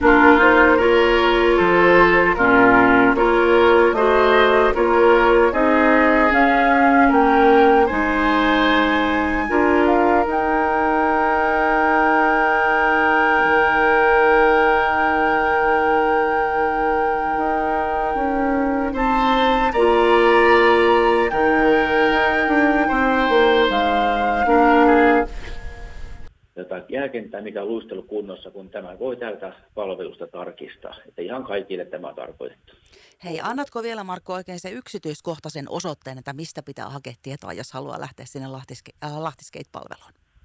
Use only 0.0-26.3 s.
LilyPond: <<
  \new Staff \with { instrumentName = "flute" } { \time 4/4 \tempo 4 = 76 ais'8 c''8 cis''4 c''4 ais'4 | cis''4 dis''4 cis''4 dis''4 | f''4 g''4 gis''2~ | gis''8 f''8 g''2.~ |
g''1~ | g''1 | a''4 ais''2 g''4~ | g''2 f''2 | }
  \new Staff \with { instrumentName = "oboe" } { \time 4/4 f'4 ais'4 a'4 f'4 | ais'4 c''4 ais'4 gis'4~ | gis'4 ais'4 c''2 | ais'1~ |
ais'1~ | ais'1 | c''4 d''2 ais'4~ | ais'4 c''2 ais'8 gis'8 | }
  \new Staff \with { instrumentName = "clarinet" } { \time 4/4 d'8 dis'8 f'2 cis'4 | f'4 fis'4 f'4 dis'4 | cis'2 dis'2 | f'4 dis'2.~ |
dis'1~ | dis'1~ | dis'4 f'2 dis'4~ | dis'2. d'4 | }
  \new Staff \with { instrumentName = "bassoon" } { \time 4/4 ais2 f4 ais,4 | ais4 a4 ais4 c'4 | cis'4 ais4 gis2 | d'4 dis'2.~ |
dis'4 dis2.~ | dis2 dis'4 cis'4 | c'4 ais2 dis4 | dis'8 d'8 c'8 ais8 gis4 ais4 | }
>>